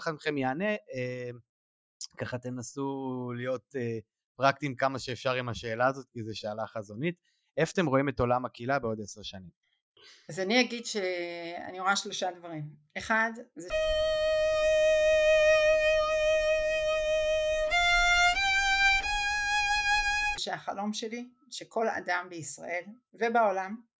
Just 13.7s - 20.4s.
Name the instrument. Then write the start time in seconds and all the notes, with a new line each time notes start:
violin
13.70 D#5
17.70 F5
18.35 G5
19.02 G#5